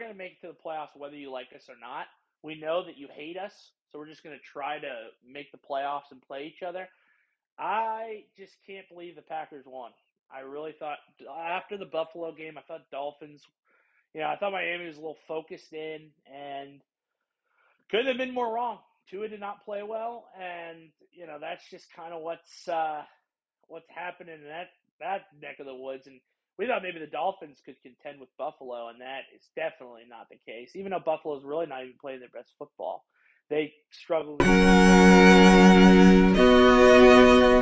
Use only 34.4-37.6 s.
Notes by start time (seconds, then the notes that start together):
34.40 F#3 C#4 A#4 F#5
36.34 B3 F#4 D#5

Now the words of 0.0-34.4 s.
gonna make it to the playoffs whether you like us or not we know that you hate us, so we're just going to try to make the playoffs and play each other. I just can't believe the Packers won. I really thought after the Buffalo game, I thought Dolphins, you know, I thought Miami was a little focused in and could have been more wrong. Tua did not play well, and you know that's just kind of what's uh, what's happening in that that neck of the woods. And we thought maybe the Dolphins could contend with Buffalo, and that is definitely not the case. Even though Buffalo is really not even playing their best football, they struggled